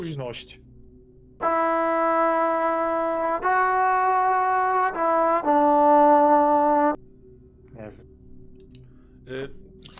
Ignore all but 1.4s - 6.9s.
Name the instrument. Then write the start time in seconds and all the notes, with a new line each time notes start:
trombone
1.42 E4
3.42 F#4
4.94 E4
5.44 D4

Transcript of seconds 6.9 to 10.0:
Nie wiem. Y,